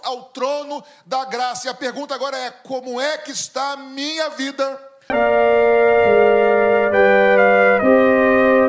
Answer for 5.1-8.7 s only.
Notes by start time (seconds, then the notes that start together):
5.10 A#3 A#4 D5 F5
6.04 G#3
6.91 G3 B4 G5
7.37 F5
7.78 C4 G4 C5 D#5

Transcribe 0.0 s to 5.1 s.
ao trono da graça. E a pergunta agora é: como é que está a minha vida?